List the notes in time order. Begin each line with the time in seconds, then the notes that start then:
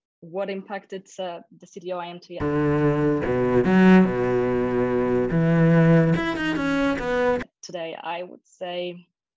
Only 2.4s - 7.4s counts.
2.40 D3
3.25 B2
3.64 F#3
4.04 B2
5.31 E3
6.15 E4
6.36 D#4
6.56 C#4
6.98 B3